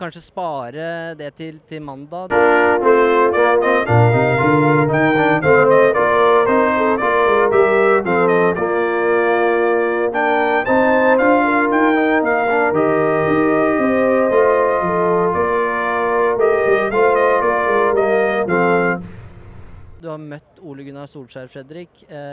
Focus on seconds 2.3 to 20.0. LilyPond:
<<
  \new Staff \with { instrumentName = "trumpet" } { \time 4/4 \tempo 4 = 115 ais'4 c''4 d''8 dis''8 f''4~ | f''4 g''4 f''8 dis''8 d''4 | c''4 d''4 e''4 f''8 dis''8 | d''2. g''4 |
a''4 f''4 g''4 f''4 | dis''1~ | dis''4 d''2 dis''4 | f''8 dis''8 d''4 dis''4 f''4 | }
  \new Staff \with { instrumentName = "horn" } { \time 4/4 f'2. ais'4~ | ais'2 c''4 ais'4~ | ais'8 a'8 ais'2 a'4 | f'2. ais'4 |
c''4. ais'2~ ais'8~ | ais'2 c''2 | a'4 ais'2. | c''4 ais'2 a'4 | }
  \new Staff \with { instrumentName = "trombone" } { \time 4/4 d'4 c'4 ais8 c'8 d'8 dis'8 | f'4 dis'8 d'8 c'4 f'4 | dis'4 f'4 g'4 c'4 | ais2. d'4 |
dis'4 f'4. dis'4 d'8 | g'2. f'4~ | f'2. g'4 | f'2 ais4 c'4 | }
  \new Staff \with { instrumentName = "tuba" } { \time 4/4 ais4 a4 ais4 ais,8 c8 | d4 dis4 a4 ais4 | c'4 ais8 gis8 g4 f4 | ais1 |
c'4 d'4 dis'4 ais4 | dis4 dis'4 c'4 a4 | f4 ais2 a8 g8 | a4 ais8 gis8 g4 f4 | }
>>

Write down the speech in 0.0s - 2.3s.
kanskje spare det til, til, mandag.